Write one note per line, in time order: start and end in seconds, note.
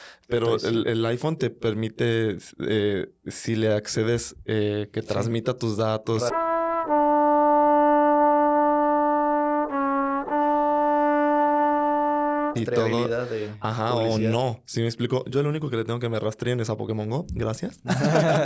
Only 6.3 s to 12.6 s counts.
6.30 6.86 E4
6.86 9.69 D4
9.69 10.26 C#4
10.29 12.55 D4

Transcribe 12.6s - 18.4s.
y todo. De Ajá, o no. Si me explico, yo lo único que le tengo que me rastreen es a Pokémon Go. Gracias.